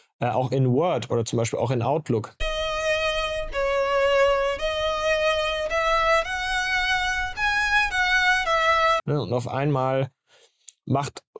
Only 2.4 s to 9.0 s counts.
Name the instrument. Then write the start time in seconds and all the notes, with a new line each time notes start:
violin
2.40 D#5
3.52 C#5
4.59 D#5
5.70 E5
6.24 F#5
7.36 G#5
7.90 F#5
8.45 E5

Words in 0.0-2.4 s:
äh, auch in Word oder zum Beispiel auch in Outlook.